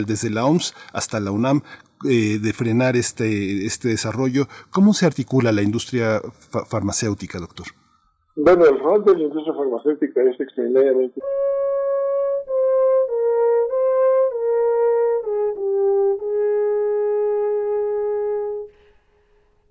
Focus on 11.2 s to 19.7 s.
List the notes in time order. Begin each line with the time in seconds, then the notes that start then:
11.20 C#5
12.47 C5
13.08 A#4
13.69 C5
14.31 A#4
15.23 G#4
15.56 G4
16.18 G#4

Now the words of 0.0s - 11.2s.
desde la OMS hasta la UNAM eh, de frenar este, este desarrollo? ¿Cómo se articula la industria farmacéutica, doctor? Bueno, el rol de la industria farmacéutica es extraordinariamente